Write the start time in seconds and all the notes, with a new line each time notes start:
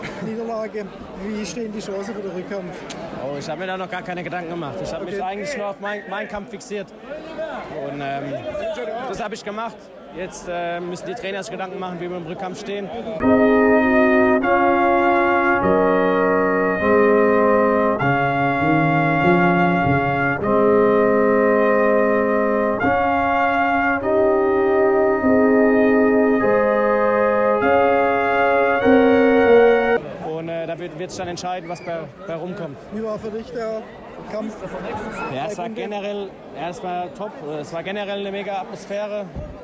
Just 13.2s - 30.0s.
13.20 C4 D#4 G#4 D#5
13.81 F#4
14.40 C#4 F4 F5
15.61 F#3 A#4 D#5
16.79 G#3 C4 G#4
17.99 C#3 C#4 F5
18.60 D#3
19.22 F3
19.85 C#3
20.40 G#3 C4 D#5
22.79 C#4 F5
24.00 D#4 G4 D#5
25.22 C4 G#4
26.39 G#3 G#4 C5
27.61 C#4 C#5 F5
28.81 C4 A#4 F#5
29.45 A#3